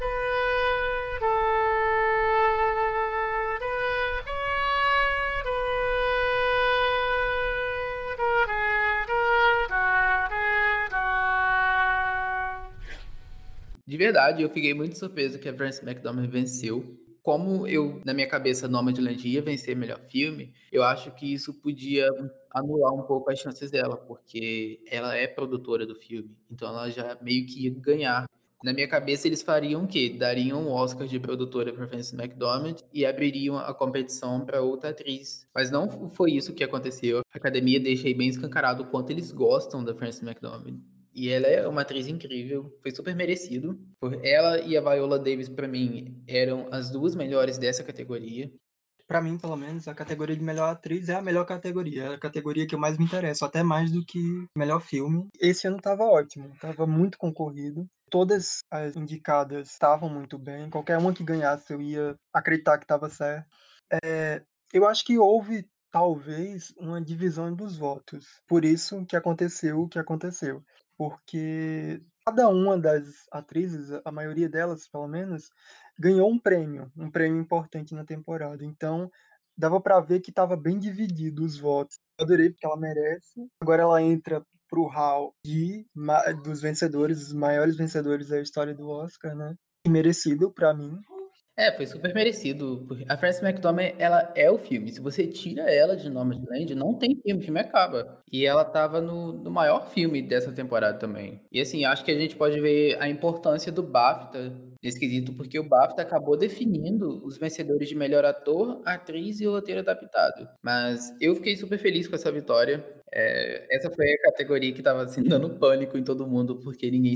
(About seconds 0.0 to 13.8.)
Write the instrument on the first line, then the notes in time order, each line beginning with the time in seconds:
oboe
0.00 B4
1.20 A4
3.60 B4
4.26 C#5
5.44 B4
8.18 A#4
8.46 G#4
9.07 A#4
9.69 F#4
10.29 G#4
10.90 F#4